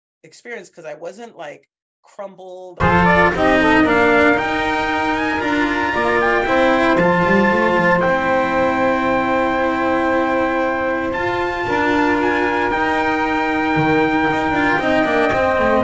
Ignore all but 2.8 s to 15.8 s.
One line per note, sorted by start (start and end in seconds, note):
2.80 3.30 F3
2.80 3.34 F4
2.80 3.32 A4
2.80 3.04 C5
3.04 3.31 D5
3.33 3.84 C4
3.33 3.85 D#4
3.33 3.59 G4
3.33 3.88 D#5
3.59 3.82 A4
3.82 4.37 A#3
3.82 4.34 D4
3.82 5.90 A#4
3.88 4.38 F5
4.34 5.38 D#4
4.34 5.41 D#4
4.34 5.16 G5
5.16 5.40 G#5
5.39 5.93 D4
5.39 6.44 F4
5.39 6.18 A#5
5.92 6.47 A#3
5.92 6.44 D5
6.20 6.97 G5
6.45 6.97 C4
6.45 6.97 E4
6.45 11.66 C5
6.97 7.23 F3
6.97 7.99 F4
6.97 8.00 A5
7.25 7.51 G3
7.51 7.77 A3
7.77 8.03 F3
7.99 11.13 C4
7.99 11.12 E4
7.99 11.12 G5
11.12 12.69 F4
11.12 11.66 F4
11.12 12.17 A5
11.66 12.71 D4
11.66 14.79 A#4
12.21 12.70 G#5
12.70 13.75 D#4
12.70 14.55 D#4
12.70 15.83 G5
13.76 14.28 D#3
14.30 14.50 D#4
14.50 14.76 D4
14.50 14.80 F4
14.78 15.04 C4
14.78 15.04 D#4
14.78 15.83 D#5
15.04 15.30 A#3
15.04 15.31 D4
15.32 15.58 C4
15.32 15.83 C4
15.58 15.83 A3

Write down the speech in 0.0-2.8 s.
experience because I wasn't like crumbled.